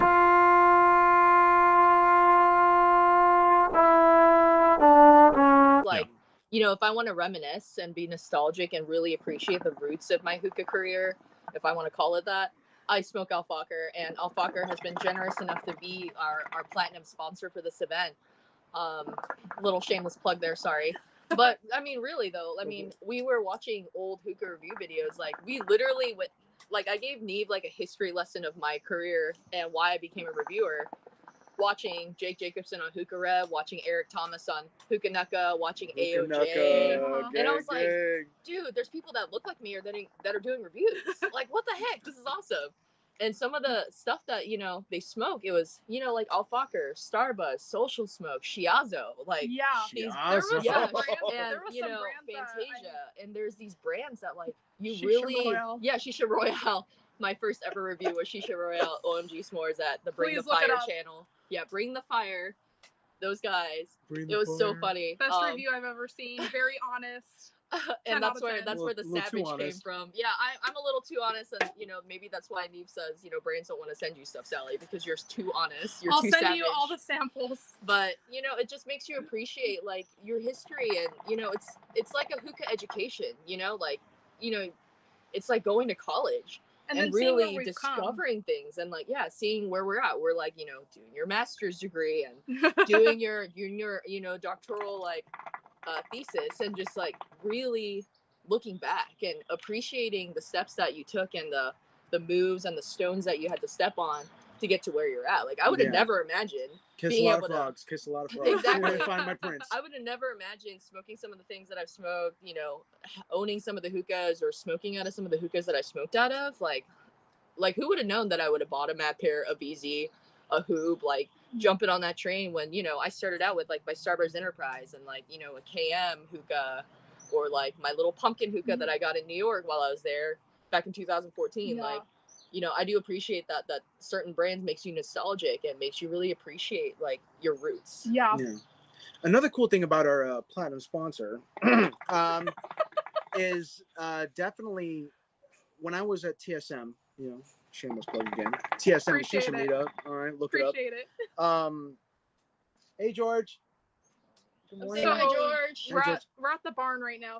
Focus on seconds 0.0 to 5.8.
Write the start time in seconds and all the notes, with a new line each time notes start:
0.00 F4
3.74 E4
4.79 D4
5.32 C#4